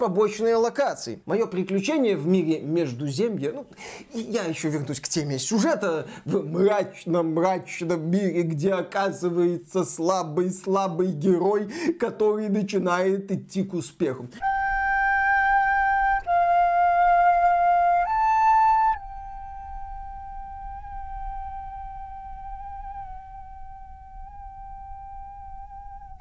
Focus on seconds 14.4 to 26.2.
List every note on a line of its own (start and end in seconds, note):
14.40 16.22 G5
16.26 18.05 F5
18.05 18.95 A5
18.95 26.21 G5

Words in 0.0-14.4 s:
побочные локации. Мое приключение в мире Междуземья, ну, я еще вернусь к теме сюжета в мрачном-мрачном мире, где оказывается слабый-слабый герой, который начинает идти к успеху.